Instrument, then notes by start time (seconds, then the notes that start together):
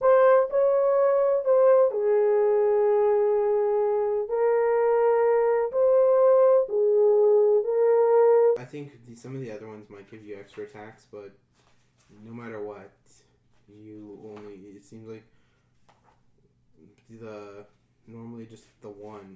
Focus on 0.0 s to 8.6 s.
horn
0.01 C5
0.50 C#5
1.44 C5
1.91 G#4
4.29 A#4
5.72 C5
6.68 G#4
7.64 A#4